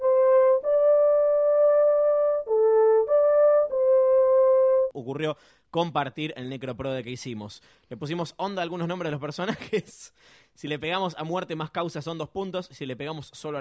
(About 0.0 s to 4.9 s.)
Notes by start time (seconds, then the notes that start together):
0.00 C5
0.63 D5
2.47 A4
3.07 D5
3.70 C5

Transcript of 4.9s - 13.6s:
ocurrió compartir el Necroprode que hicimos. Le pusimos onda a algunos nombres de los personajes, si le pegamos a muerte más causas son dos puntos, si le pegamos solo a